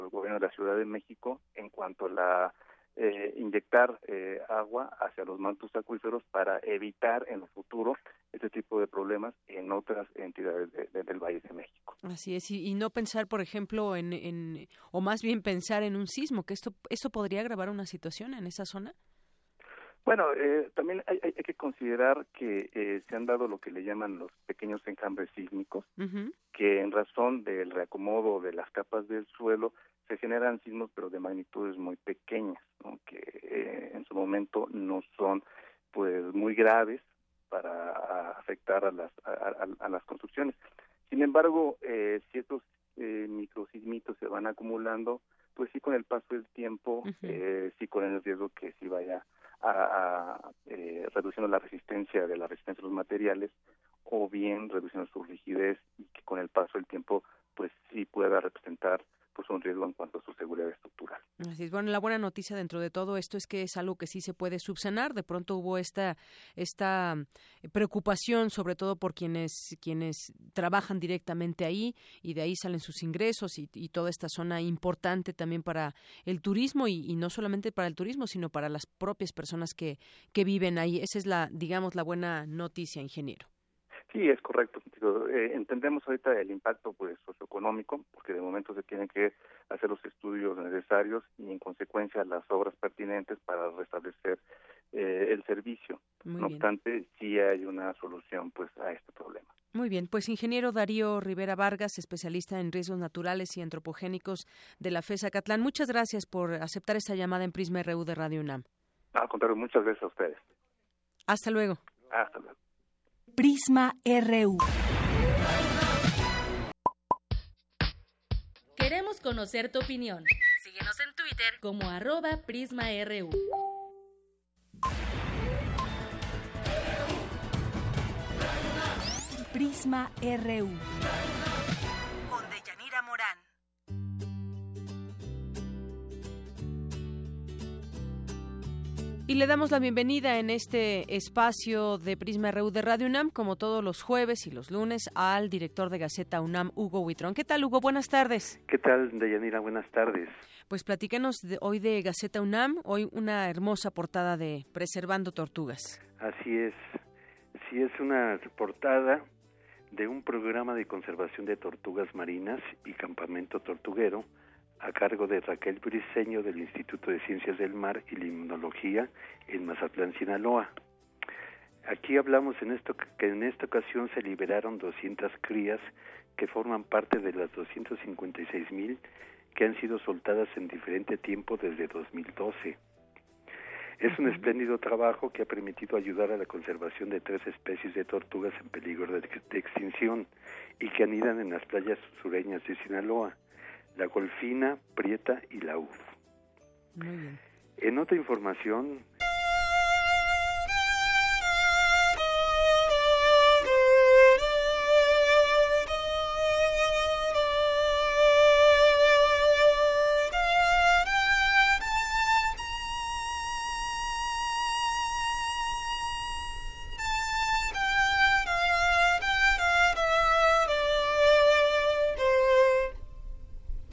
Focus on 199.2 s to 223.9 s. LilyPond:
\new Staff \with { instrumentName = "violin" } { \time 4/4 \tempo 4 = 81 f''2 g''4 f''4 | dis''4 d''4 c''4 d''4~ | d''4 dis''2 d''4~ | d''2. f''4 |
g''4 a''4 ais''2~ | ais''1 | a''4 g''4 f''4 g''8 f''8 | e''4 d''2 c''4 | }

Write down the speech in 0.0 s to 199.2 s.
el gobierno de la Ciudad de México en cuanto a la eh, inyectar eh, agua hacia los mantos acuíferos para evitar en el futuro este tipo de problemas en otras entidades del Valle de México. Así es, y, no pensar, por ejemplo, en, o más bien pensar en un sismo, que esto, esto podría agravar una situación en esa zona. Bueno, eh, también hay, hay, que considerar que eh, se han dado lo que le llaman los pequeños enjambres sísmicos, que en razón del reacomodo de las capas del suelo se generan sismos, pero de magnitudes muy pequeñas, que eh, en su momento no son pues muy graves para afectar a las a, las construcciones. Sin embargo, eh, si estos eh, microsismitos se van acumulando, pues sí con el paso del tiempo, eh, sí con el riesgo que sí vaya a, eh, reduciendo la resistencia de la resistencia de los materiales o bien reduciendo su rigidez y que con el paso del tiempo pues sí pueda representar pues un riesgo en cuanto a su seguridad estructural. Así es. Bueno, la buena noticia dentro de todo esto es que es algo que sí se puede subsanar. De pronto hubo esta esta eh, preocupación, sobre todo por quienes quienes trabajan directamente ahí y de ahí salen sus ingresos y, toda esta zona importante también para el turismo y, no solamente para el turismo, sino para las propias personas que que viven ahí. Esa es la digamos la buena noticia, ingeniero. Sí, es correcto. Eh, entendemos ahorita el impacto pues socioeconómico, porque de momento se tienen que hacer los estudios necesarios y en consecuencia las obras pertinentes para restablecer eh, el servicio. no obstante, sí hay una solución pues a este problema. Muy bien, pues ingeniero Darío Rivera Vargas, especialista en riesgos naturales y antropogénicos de la FESA Catlán, muchas gracias por aceptar esta llamada en Prisma RU de Radio UNAM. Al contrario, muchas gracias a ustedes. Hasta luego. Hasta luego. Prisma RU. Queremos conocer tu opinión. Síguenos en Twitter como arroba PrismaRU. Prisma RU. Y le damos la bienvenida en este espacio de Prisma RU de Radio UNAM, como todos los jueves y los lunes, al director de Gaceta UNAM, Hugo Huitrón. ¿Qué tal, Hugo? Buenas tardes. ¿Qué tal, Deyanira? Buenas tardes. Pues platícanos hoy de Gaceta UNAM, hoy una hermosa portada de Preservando Tortugas. Así es. Sí, es una portada de un programa de conservación de tortugas marinas y campamento tortuguero a cargo de Raquel Briceño del Instituto de Ciencias del Mar y Limnología en Mazatlán, Sinaloa. Aquí hablamos en esto que en esta ocasión se liberaron 200 crías que forman parte de las 256 mil que han sido soltadas en diferente tiempo desde 2012. Es un espléndido trabajo que ha permitido ayudar a la conservación de tres especies de tortugas en peligro de extinción y que anidan en las playas sureñas de Sinaloa la golfina, prieta y la uf. En otra información,